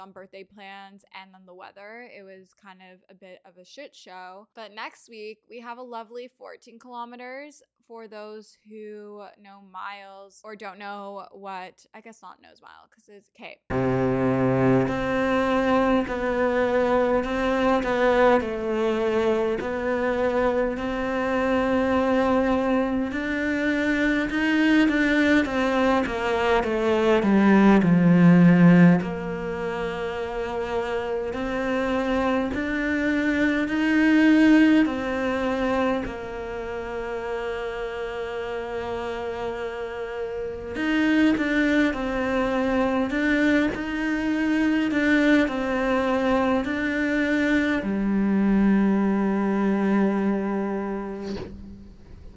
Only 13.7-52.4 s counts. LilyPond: \new Staff \with { instrumentName = "cello" } { \time 4/4 \tempo 4 = 51 c4 c'4 b4 c'8 b8 | a4 b4 c'2 | d'4 dis'8 d'8 c'8 ais8 a8 g8 | f4 ais2 c'4 |
d'4 dis'4 c'4 ais4~ | ais2. dis'8 d'8 | c'4 d'8 dis'4 d'8 c'4 | d'4 g2. | }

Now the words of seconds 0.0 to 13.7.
on birthday plans and then the weather. It was kind of a bit of a shit show. But next week we have a lovely 14 kilometers for those who know miles or don't know what, I guess not knows mile because it's okay.